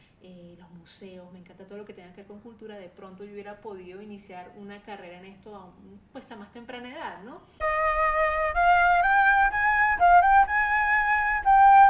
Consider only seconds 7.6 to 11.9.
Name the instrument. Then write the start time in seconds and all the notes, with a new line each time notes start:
flute
7.60 D#5
8.54 F5
9.02 G5
9.50 G#5
9.99 F5
10.21 G5
10.46 G#5
11.44 G5